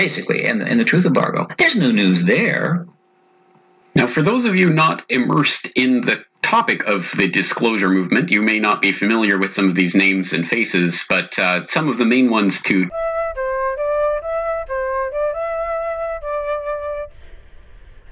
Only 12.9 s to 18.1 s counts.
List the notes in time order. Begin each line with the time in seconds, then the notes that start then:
12.90 E5
13.35 C5
13.76 D5
14.21 E5
14.68 C5
15.11 D5
15.33 E5
16.21 D5